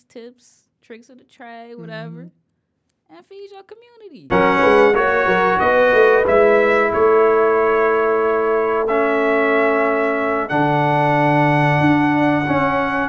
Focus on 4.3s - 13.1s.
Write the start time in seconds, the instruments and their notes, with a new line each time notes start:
4.30 tuba F#3, trombone C#4, horn A#4, trumpet F#5
4.59 tuba G#3, horn B4
4.94 tuba A#3, trombone F#4, trumpet C#5, horn C#5
5.26 tuba F#3, horn A#4
5.59 tuba B3, horn B4, trumpet D#5
5.93 tuba A3
6.26 tuba G#3, trombone E4, trumpet E5
6.91 tuba A3, horn A4, trumpet C#5
8.87 trombone C#4, trumpet E5
10.48 tuba D3, trombone D4, trumpet F#5
11.80 tuba D4
12.46 trombone C#4, tuba C#4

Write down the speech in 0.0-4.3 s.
tips, tricks of the trade, whatever mm-hmm. and feed your community.